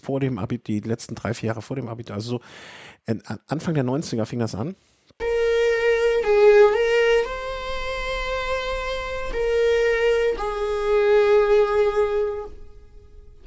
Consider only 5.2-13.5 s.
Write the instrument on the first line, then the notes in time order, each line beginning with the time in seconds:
viola
5.20 A#4
6.23 G#4
6.74 A#4
7.25 C5
9.32 A#4
10.37 G#4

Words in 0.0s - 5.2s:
vor dem Abi, die letzten drei, vier Jahre vor dem Abi, also so Anfang der 90er fing das an.